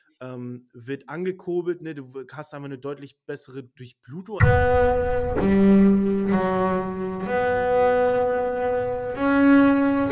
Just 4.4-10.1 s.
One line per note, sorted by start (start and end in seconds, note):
4.41 5.36 B3
5.39 6.31 G3
6.31 7.26 F#3
7.26 9.15 B3
9.15 10.10 C#4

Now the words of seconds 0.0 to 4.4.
ähm, wird angekurbelt, ne? du hast einfach eine deutlich bessere Durchblutung.